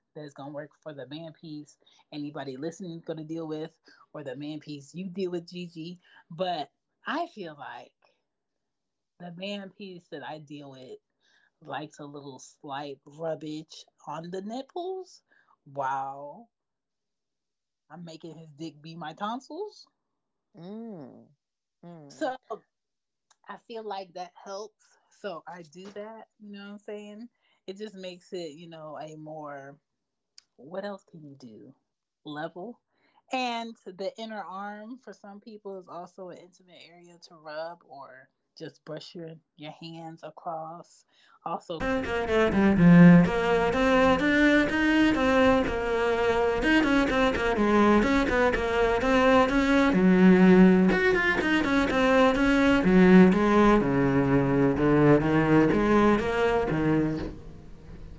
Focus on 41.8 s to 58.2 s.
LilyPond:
\new Staff \with { instrumentName = "cello" } { \time 4/4 \tempo 4 = 125 c'8 ais8 a8 g8 f4 ais4 | c'4 d'4 dis'4 c'4 | ais2 dis'8 cis'8 c'8 ais8 | gis4 cis'8 b8 ais4 c'4 |
cis'4 fis2 fis'8 f'8 | dis'8 cis'8 c'4 cis'4 fis4 | gis4 cis2 d4 | dis4 gis4 ais4 dis4 | }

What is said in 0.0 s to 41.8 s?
that's gonna work for the man piece anybody listening is gonna deal with, or the man piece you deal with, Gigi. But I feel like the man piece that I deal with likes a little slight rubbage on the nipples while I'm making his dick be my tonsils. Mm. Mm. So I feel like that helps. So I do that, you know what I'm saying? It just makes it, you know, a more what else can you do? Level. And the inner arm for some people is also an intimate area to rub or just brush your, your hands across. Also